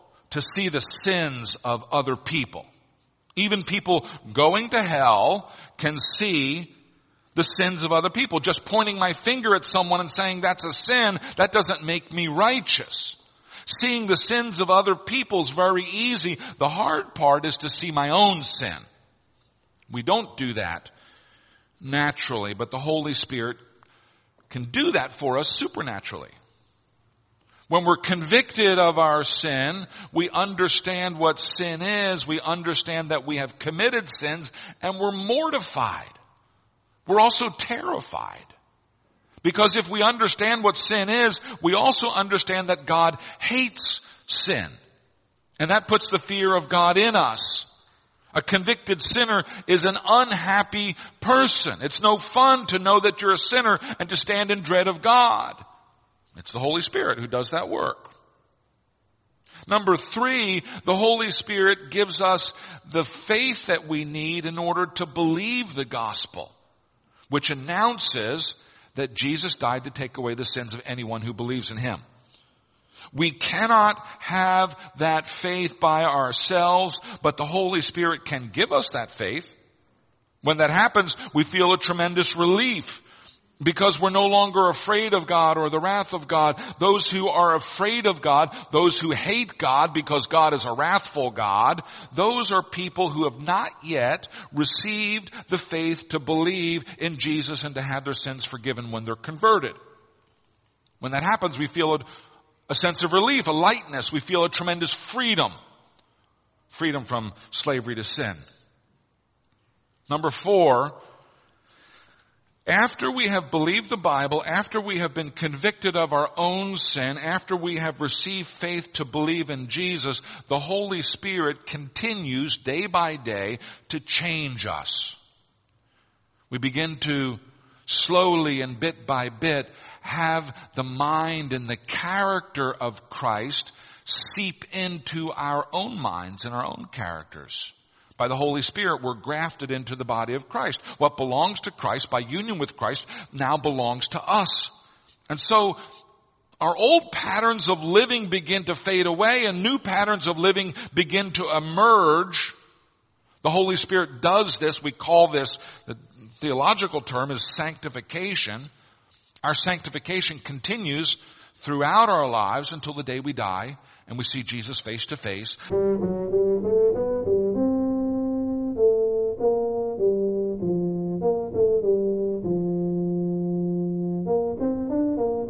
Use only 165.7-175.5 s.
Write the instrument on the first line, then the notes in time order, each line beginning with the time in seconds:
tuba
165.70 G3
166.00 F#3
166.31 G3
166.63 A3
166.94 B3
167.25 G3
167.54 C4
168.76 A3
169.39 A#3
169.98 G3
170.61 F3
171.21 A#3
171.53 A3
171.82 G3
172.43 F3
174.26 A#3
174.59 C4
174.89 D4
175.17 A#3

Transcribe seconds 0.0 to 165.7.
to see the sins of other people. Even people going to hell can see the sins of other people. Just pointing my finger at someone and saying that's a sin, that doesn't make me righteous. Seeing the sins of other people is very easy. The hard part is to see my own sin. We don't do that naturally, but the Holy Spirit can do that for us supernaturally. When we're convicted of our sin, we understand what sin is, we understand that we have committed sins, and we're mortified. We're also terrified. Because if we understand what sin is, we also understand that God hates sin. And that puts the fear of God in us. A convicted sinner is an unhappy person. It's no fun to know that you're a sinner and to stand in dread of God. It's the Holy Spirit who does that work. Number three, the Holy Spirit gives us the faith that we need in order to believe the gospel which announces that Jesus died to take away the sins of anyone who believes in Him. We cannot have that faith by ourselves, but the Holy Spirit can give us that faith. When that happens, we feel a tremendous relief. Because we're no longer afraid of God or the wrath of God. Those who are afraid of God, those who hate God because God is a wrathful God, those are people who have not yet received the faith to believe in Jesus and to have their sins forgiven when they're converted. When that happens, we feel a, a sense of relief, a lightness. We feel a tremendous freedom. Freedom from slavery to sin. Number four, after we have believed the Bible, after we have been convicted of our own sin, after we have received faith to believe in Jesus, the Holy Spirit continues day by day to change us. We begin to slowly and bit by bit have the mind and the character of Christ seep into our own minds and our own characters. By the Holy Spirit, we're grafted into the body of Christ. What belongs to Christ by union with Christ now belongs to us. And so our old patterns of living begin to fade away and new patterns of living begin to emerge. The Holy Spirit does this. We call this, the theological term is sanctification. Our sanctification continues throughout our lives until the day we die and we see Jesus face to face.